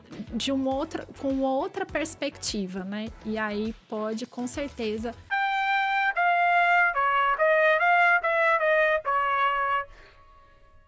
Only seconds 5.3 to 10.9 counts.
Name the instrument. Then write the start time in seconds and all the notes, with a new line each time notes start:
trumpet
5.30 G5
6.15 F5
6.94 C#5
7.38 D#5
7.79 F5
8.22 E5
8.59 D#5
9.04 C#5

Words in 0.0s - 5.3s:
de uma outra, com outra perspectiva, né? E aí pode com certeza